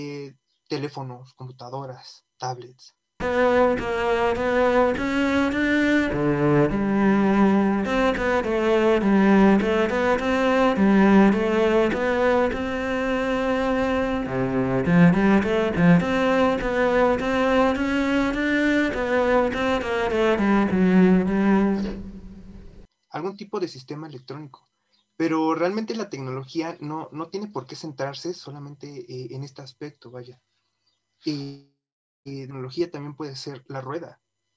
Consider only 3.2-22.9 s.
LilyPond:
\new Staff \with { instrumentName = "cello" } { \time 4/4 \tempo 4 = 103 b4 ais4 b4 cis'4 | d'4 d4 g2 | c'8 b8 a4 g4 a8 b8 | c'4 g4 a4 b4 |
c'2. c4 | f8 g8 a8 f8 c'4 b4 | c'4 cis'4 d'4 b4 | c'8 ais8 a8 g8 fis4 g4 | }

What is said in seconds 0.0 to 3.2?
teléfonos, computadoras, tablets,